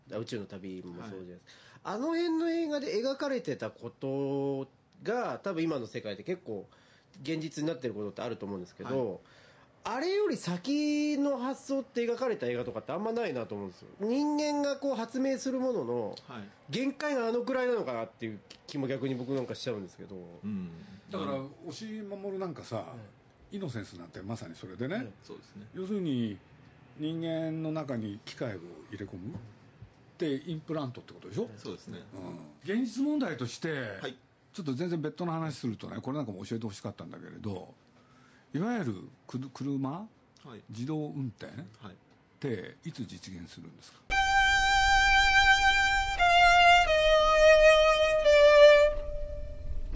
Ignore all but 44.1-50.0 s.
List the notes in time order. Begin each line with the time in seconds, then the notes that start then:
44.10 G5
46.18 F5
46.86 D#5
48.24 D5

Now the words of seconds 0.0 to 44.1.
宇宙の旅もそうじゃないですか、はい、あの辺の映画で描かれてたことが多分今の世界で結構現実になってることってあると思うんですけど、はいあれより先の発想って描かれた映画とかってあんまないなと思うんですよ。人間がこう発明するものの限界があのくらいなのかなっていう気も逆に僕なんかしちゃうんですけど、うん、だから押井守なんかさ、うん、イノセンスなんてまさにそれでね、うん、そうですね。要するに人間の中に機械を入れ込む。ってインプラントってことでしょ？そうですね、うん、現実問題として、はい、ちょっと全然別途の話するとねこれなんかも教えてほしかったんだけれどいわゆる車、はい、自動運転、はい、っていつ実現するんですか？